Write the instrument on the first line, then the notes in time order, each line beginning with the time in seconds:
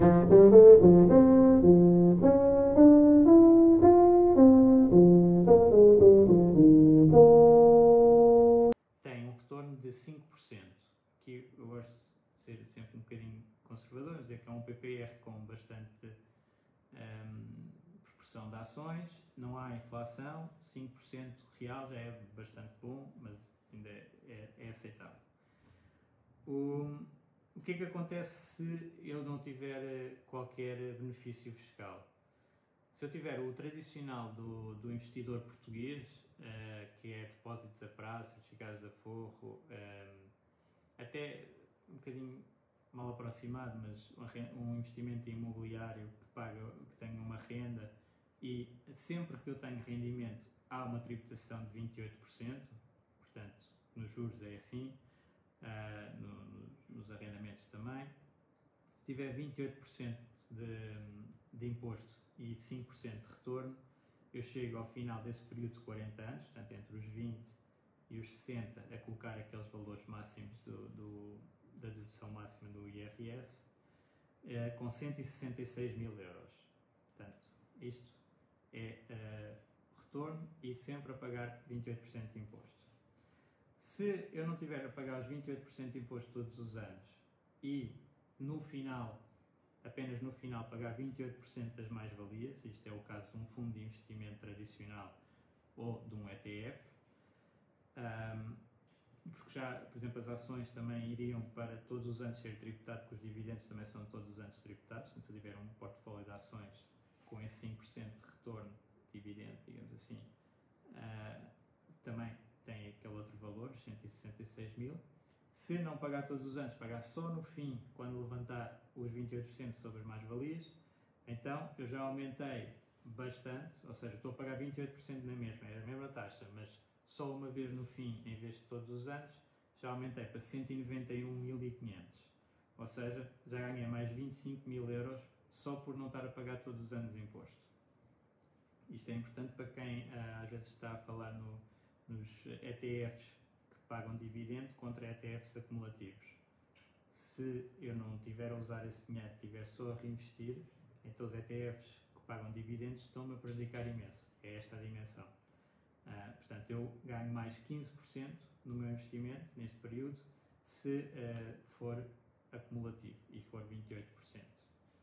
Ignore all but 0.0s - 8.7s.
tuba
0.00 F3
0.30 G3
0.51 A3
0.81 F3
1.09 C4
1.62 F3
2.22 C#4
2.75 D4
3.25 E4
3.82 F4
4.35 C4
4.91 F3
5.47 A#3
5.71 G#3
6.00 G3
6.28 F3
6.54 D#3
7.12 A#3